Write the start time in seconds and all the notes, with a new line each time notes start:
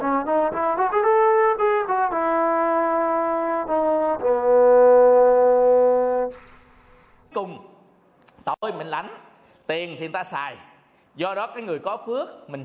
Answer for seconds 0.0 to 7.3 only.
0.00 C#4
0.25 D#4
0.52 E4
0.77 F#4
0.92 G#4
1.03 A4
1.58 G#4
1.87 F#4
2.11 E4
3.67 D#4
4.20 B3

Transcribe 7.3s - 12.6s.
cùng tội mình lãnh tiền thì người ta xài. Do đó cái người có phước mình